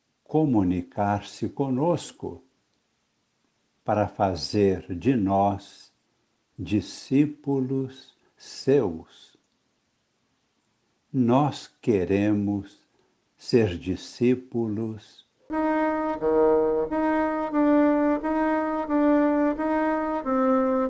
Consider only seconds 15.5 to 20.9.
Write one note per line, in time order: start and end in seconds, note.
15.50 16.17 D#4
16.19 16.87 D#3
16.90 17.51 D#4
17.51 18.19 D4
18.22 18.87 D#4
18.87 19.55 D4
19.56 20.24 D#4
20.24 20.89 C4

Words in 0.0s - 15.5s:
comunicar-se conosco para fazer de nós discípulos seus. Nós queremos ser discípulos